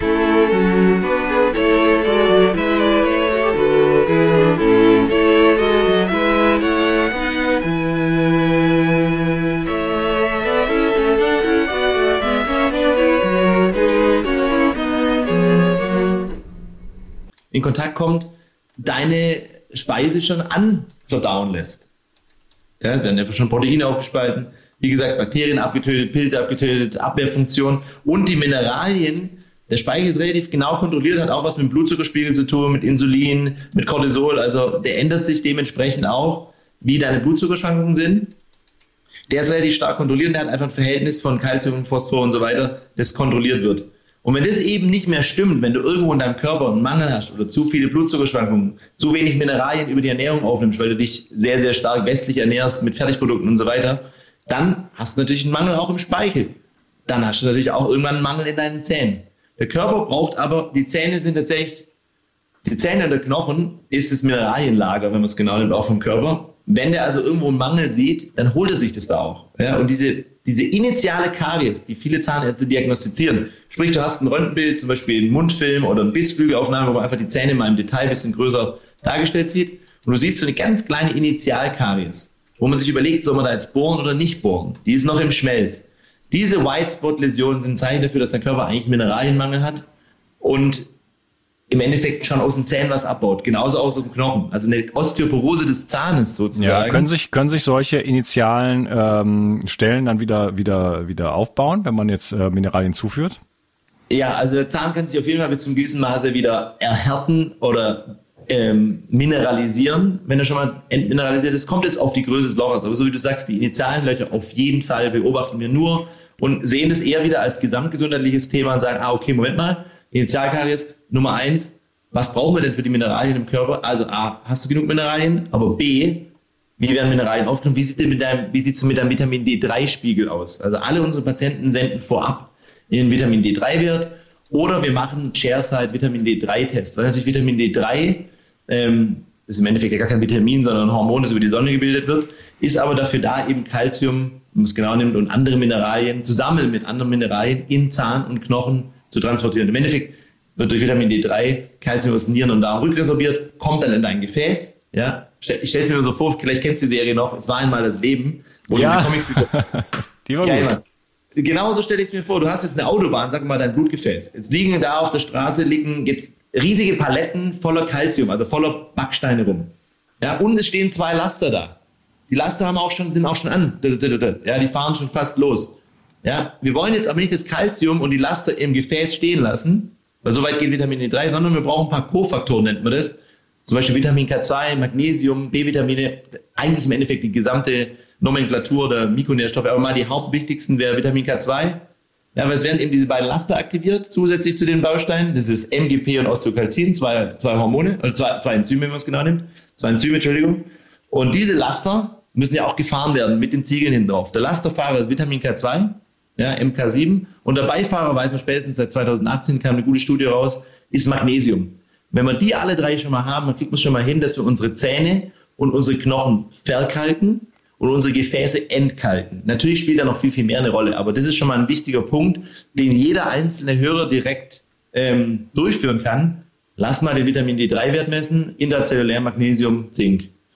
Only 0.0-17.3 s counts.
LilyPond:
<<
  \new Staff \with { instrumentName = "violin" } { \time 4/4 \tempo 4 = 118 a'2 b'4 cis''4 | d''4 e''8 d''8 cis''4 b'4~ | b'4 a'4 cis''4 dis''4 | e''4 fis''2 gis''4~ |
gis''2. e''4~ | e''2 fis''2 | e''4 d''8 cis''4. b'4 | cis''4 dis''4 cis''2 | }
  \new Staff \with { instrumentName = "violin" } { \time 4/4 e'4 fis'4. gis'8 a'4~ | a'4 b'4. a'4. | gis'4 e'4 a'2 | b'4 cis''4 b'2~ |
b'2. cis''4~ | cis''8 d''8 a'2 d''4~ | d''8 cis''8 b'4. ais'8 gis'4 | fis'8 e'8 dis'4 gis'4 fis'4 | }
  \new Staff \with { instrumentName = "viola" } { \time 4/4 cis'2 d'4 e'4 | fis'4 e'4. fis'16 g'16 fis'4 | e'8 d'8 cis'4 e'4 fis'4 | e'2 dis'4 e'4~ |
e'1 | a'4 e'8 cis'8 d'8 e'8 fis'4 | b8 cis'8 d'8 e'8 fis'4 dis'4 | cis'4 b2 ais4 | }
  \new Staff \with { instrumentName = "cello" } { \time 4/4 a4 fis4 b4 a4 | gis8 fis8 gis4 a4 d4 | e4 a,4 a4 gis8 fis8 | gis4 a4 b4 e4~ |
e2. a4~ | a8 b8 cis'8 a8 d'8 cis'8 b8 a8 | gis8 ais8 b4 fis4 gis4 | ais4 b4 f4 fis4 | }
>>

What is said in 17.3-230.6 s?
in Kontakt kommt, deine Speise schon anverdauen lässt. Ja, es werden einfach schon Proteine aufgespalten, wie gesagt, Bakterien abgetötet, Pilze abgetötet, Abwehrfunktion und die Mineralien. Der Speichel ist relativ genau kontrolliert, hat auch was mit Blutzuckerspiegel zu tun, mit Insulin, mit Cortisol. Also der ändert sich dementsprechend auch, wie deine Blutzuckerschwankungen sind. Der ist relativ stark kontrolliert und der hat einfach ein Verhältnis von Kalzium, Phosphor und so weiter, das kontrolliert wird. Und wenn das eben nicht mehr stimmt, wenn du irgendwo in deinem Körper einen Mangel hast oder zu viele Blutzuckerschwankungen, zu wenig Mineralien über die Ernährung aufnimmst, weil du dich sehr, sehr stark westlich ernährst mit Fertigprodukten und so weiter, dann hast du natürlich einen Mangel auch im Speichel. Dann hast du natürlich auch irgendwann einen Mangel in deinen Zähnen. Der Körper braucht aber, die Zähne sind tatsächlich, die Zähne und der Knochen ist das Mineralienlager, wenn man es genau nimmt, auch vom Körper. Wenn der also irgendwo einen Mangel sieht, dann holt er sich das da auch. Ja, und diese, diese initiale Karies, die viele Zahnärzte diagnostizieren, sprich, du hast ein Röntgenbild, zum Beispiel einen Mundfilm oder eine Bissflügelaufnahme, wo man einfach die Zähne mal im Detail ein bisschen größer dargestellt sieht, und du siehst so eine ganz kleine Initialkaries wo man sich überlegt, soll man da jetzt bohren oder nicht bohren. Die ist noch im Schmelz. Diese White Spot Läsionen sind Zeichen dafür, dass der Körper eigentlich Mineralienmangel hat und im Endeffekt schon aus den Zähnen was abbaut, genauso aus dem Knochen. Also eine Osteoporose des Zahnes sozusagen. Ja, können sich, können sich solche initialen ähm, Stellen dann wieder, wieder, wieder aufbauen, wenn man jetzt äh, Mineralien zuführt? Ja, also der Zahn kann sich auf jeden Fall bis zum gewissen Maße wieder erhärten oder ähm, mineralisieren, wenn er schon mal entmineralisiert ist, kommt jetzt auf die Größe des Loches. Aber so wie du sagst, die initialen Löcher auf jeden Fall beobachten wir nur und sehen es eher wieder als gesamtgesundheitliches Thema und sagen, ah, okay, Moment mal, Initialkaries Nummer eins, was brauchen wir denn für die Mineralien im Körper? Also A, hast du genug Mineralien? Aber B, wie werden Mineralien aufgenommen? Wie sieht es mit deinem Vitamin D3-Spiegel aus? Also alle unsere Patienten senden vorab ihren Vitamin D3-Wert oder wir machen Chairside Vitamin D3-Test, weil natürlich Vitamin D3 ähm, ist im Endeffekt ja gar kein Vitamin, sondern ein Hormon, das über die Sonne gebildet wird, ist aber dafür da, eben Kalzium, wenn man es genau nimmt, und andere Mineralien zusammen mit anderen Mineralien in Zahn und Knochen zu transportieren. Im Endeffekt wird durch Vitamin D3 Kalzium aus Nieren und Darm rückresorbiert, kommt dann in dein Gefäß. Ja, ich stelle es mir so vor, vielleicht kennst du die Serie noch, es war einmal das Leben, wo ja. diese Comicfigur. die war gut. Genauso stelle ich es mir vor. Du hast jetzt eine Autobahn, sag mal dein Blutgefäß. Jetzt liegen da auf der Straße liegen jetzt riesige Paletten voller Kalzium, also voller Backsteine rum. Ja, und es stehen zwei Laster da. Die Laster haben auch schon, sind auch schon an. Ja, die fahren schon fast los. Ja, wir wollen jetzt aber nicht das Kalzium und die Laster im Gefäß stehen lassen, weil so weit geht Vitamin D3, sondern wir brauchen ein paar Kofaktoren, nennt man das. Zum Beispiel Vitamin K2, Magnesium, B-Vitamine, eigentlich im Endeffekt die gesamte Nomenklatur der Mikronährstoffe, aber mal die hauptwichtigsten wäre Vitamin K2. Ja, weil es werden eben diese beiden Laster aktiviert, zusätzlich zu den Bausteinen. Das ist MGP und Osteokalzin, zwei, zwei Hormone, also zwei, zwei Enzyme, wenn man es genau nimmt. Zwei Enzyme, Entschuldigung. Und diese Laster müssen ja auch gefahren werden mit den Ziegeln hinten drauf. Der Lasterfahrer ist Vitamin K2, ja, MK7. Und der Beifahrer, weiß man spätestens seit 2018, kam eine gute Studie raus, ist Magnesium. Wenn wir die alle drei schon mal haben, dann kriegt man schon mal hin, dass wir unsere Zähne und unsere Knochen verkalken und unsere Gefäße entkalken. Natürlich spielt da noch viel, viel mehr eine Rolle, aber das ist schon mal ein wichtiger Punkt, den jeder einzelne Hörer direkt ähm, durchführen kann. Lass mal den Vitamin D3-Wert messen, interzellulär Magnesium, Zink.